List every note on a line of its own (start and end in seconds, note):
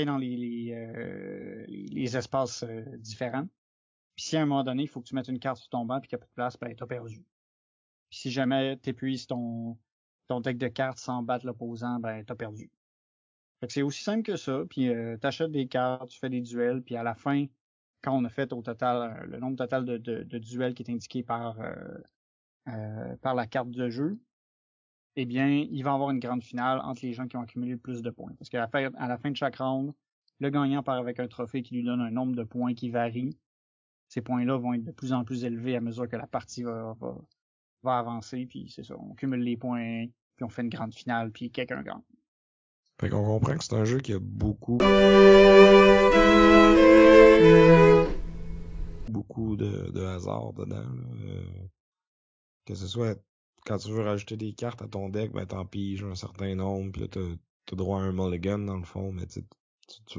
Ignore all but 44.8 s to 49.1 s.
44.80 46.09 G3
44.80 46.11 G4
44.80 47.06 B4
44.80 46.09 D5
46.11 46.75 G#3
46.11 48.05 E4
46.11 46.75 E5
46.75 47.39 A3
46.75 47.39 C5
47.06 47.71 A4
47.39 48.04 E3
47.39 48.08 B4
47.74 48.06 G#4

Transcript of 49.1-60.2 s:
beaucoup de, de hasard dedans. Euh, que ce soit quand tu veux rajouter des cartes à ton deck, ben t'en piges un certain nombre, puis là t'as droit à un mulligan dans le fond, mais tu, tu